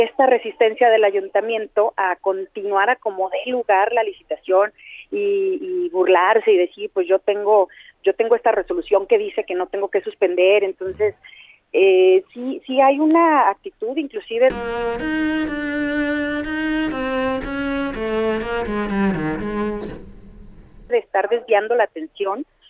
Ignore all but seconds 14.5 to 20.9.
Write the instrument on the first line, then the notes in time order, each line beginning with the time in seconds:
cello
14.50 A#3
14.99 D#4
15.47 D4
16.44 D#4
16.91 C4
17.44 C#4
17.94 A3
18.41 A#3
18.66 G#3
18.89 G3
19.14 D#3
19.39 G#3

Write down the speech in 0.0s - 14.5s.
esta resistencia del ayuntamiento a continuar a como dé lugar la licitación y, burlarse y decir, pues yo tengo, yo tengo esta resolución que dice que no tengo que suspender, entonces eh, sí, sí hay una actitud inclusive